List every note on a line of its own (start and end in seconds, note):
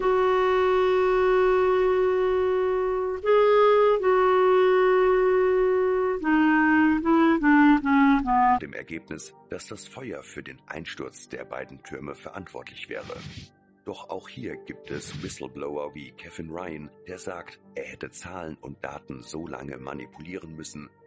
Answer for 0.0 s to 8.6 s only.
0.00 3.19 F#4
3.22 3.99 G#4
3.99 6.19 F#4
6.20 7.00 D#4
7.01 7.39 E4
7.39 7.79 D4
7.81 8.21 C#4
8.23 8.59 B3